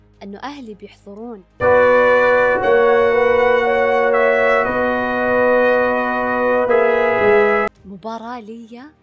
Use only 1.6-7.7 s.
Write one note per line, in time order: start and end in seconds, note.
1.60 2.59 B3
1.60 6.69 F#4
1.60 2.60 B4
1.60 2.60 D5
2.60 4.66 A#3
2.60 3.11 C#5
2.60 4.13 F#5
3.12 3.63 B4
3.64 4.64 C#5
4.13 4.64 E5
4.64 6.66 B3
4.64 7.68 B4
4.64 6.67 D#5
6.66 7.17 A#3
6.66 7.68 G#4
6.66 7.68 E5
7.20 7.68 G#3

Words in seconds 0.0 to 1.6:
أنه أهلي بيحضرون